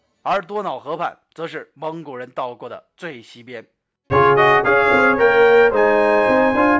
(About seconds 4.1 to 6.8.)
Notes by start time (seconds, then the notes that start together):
4.10 C#3 F4 G#4 C#5
4.36 F#4 D#5
4.63 C#4 G#4 C#5 F5
4.92 C4
5.17 A#3 A#4 G5
5.70 G#3 D#4 C5 G#5
6.28 C4
6.54 D4 F4